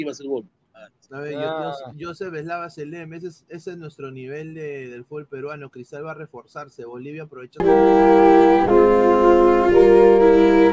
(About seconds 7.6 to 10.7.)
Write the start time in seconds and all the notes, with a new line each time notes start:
7.60 G3 A#3 E4 G4
8.65 G#3 C4 F4
9.69 G3 A#3 A#4
10.20 E4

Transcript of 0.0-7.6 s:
que iba a ser gol. A ver, Joseph Eslava Selem, ese es, ese es nuestro nivel de, del fútbol peruano. Cristal va a reforzarse. Bolivia aprovecha